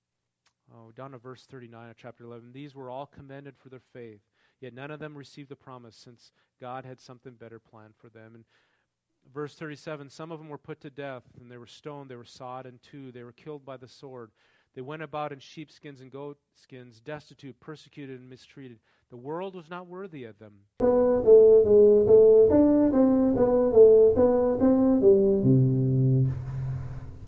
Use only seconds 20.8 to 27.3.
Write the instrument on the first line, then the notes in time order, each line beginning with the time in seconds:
tuba
20.80 B3
21.24 A3
21.64 G#3
22.07 A3
22.50 D4
22.92 C4
23.36 B3
23.72 A3
24.16 B3
24.60 C4
25.01 G3
25.43 C3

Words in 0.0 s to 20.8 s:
oh, down to verse 39 of chapter 11, these were all commended for their faith, yet none of them received the promise since God had something better planned for them. And verse 37 some of them were put to death, and they were stoned, they were sawed in two, they were killed by the sword. They went about in sheepskins and goatskins, destitute, persecuted, and mistreated. The world was not worthy of them.